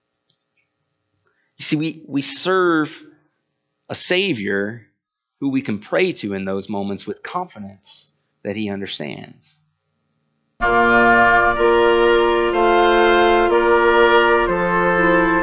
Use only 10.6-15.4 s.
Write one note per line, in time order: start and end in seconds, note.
10.60 11.57 A#2
10.60 11.56 A#3
10.60 11.55 F4
10.60 12.54 D5
11.55 12.52 A#3
11.55 14.95 F4
11.55 12.52 A#4
12.52 13.49 A3
12.52 13.49 C5
12.52 13.50 F5
13.49 14.45 A#3
13.49 14.49 A#4
13.49 14.46 D5
14.46 15.43 F3
14.46 15.43 A4
14.46 15.43 C5
14.95 15.43 E4